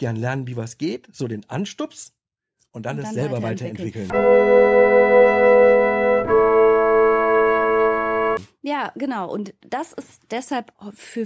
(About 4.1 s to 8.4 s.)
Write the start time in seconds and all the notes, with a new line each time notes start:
4.10 G#3 B3 B4 E5
6.24 A3 E4 A4 C#5